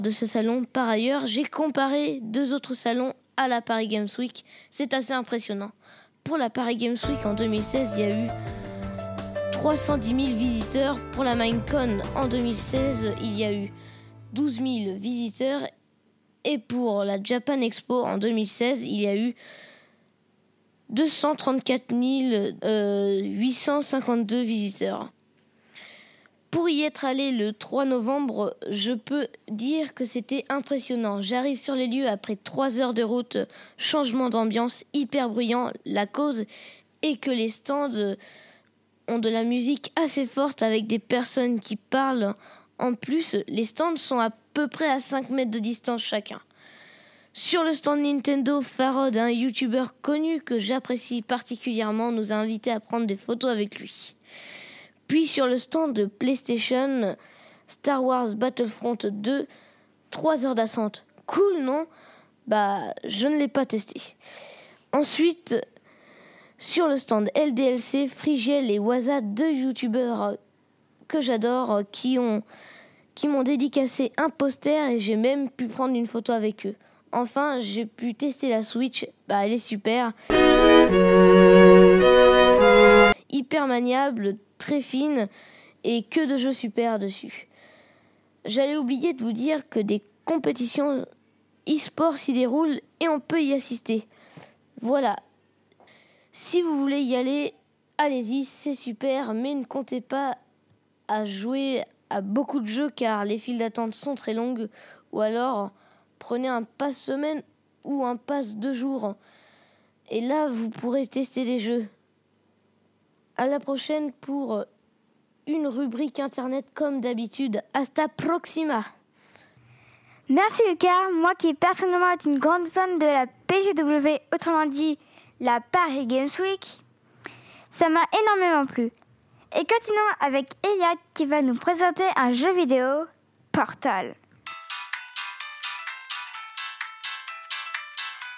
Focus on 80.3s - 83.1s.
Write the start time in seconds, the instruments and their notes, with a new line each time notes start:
80.30 cello B3, viola D#4, horn F#4, violin D#5
80.57 viola E4, horn G#4
80.87 cello F#3, viola F#4, horn A#4, violin C#5
81.99 cello B3, horn B4, violin D#5
82.57 cello G#3, viola G#4, violin F5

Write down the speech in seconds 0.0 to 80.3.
de ce salon. Par ailleurs, j'ai comparé deux autres salons à la Paris Games Week. C'est assez impressionnant. Pour la Paris Games Week en 2016, il y a eu 310 000 visiteurs. Pour la Minecon en 2016, il y a eu 12 000 visiteurs. Et pour la Japan Expo en 2016, il y a eu 234 euh, 852 visiteurs. Pour y être allé le 3 novembre, je peux dire que c'était impressionnant. J'arrive sur les lieux après 3 heures de route, changement d'ambiance hyper bruyant. La cause est que les stands ont de la musique assez forte avec des personnes qui parlent. En plus, les stands sont à peu près à 5 mètres de distance chacun. Sur le stand Nintendo, Farod, un youtubeur connu que j'apprécie particulièrement, nous a invités à prendre des photos avec lui. Puis sur le stand de PlayStation, Star Wars Battlefront 2, 3 heures d'attente. Cool, non? Bah, je ne l'ai pas testé. Ensuite, sur le stand LDLC, Frigiel et Waza, deux youtubeurs que j'adore, qui ont qui m'ont dédicacé un poster et j'ai même pu prendre une photo avec eux. Enfin, j'ai pu tester la Switch. Bah, elle est super,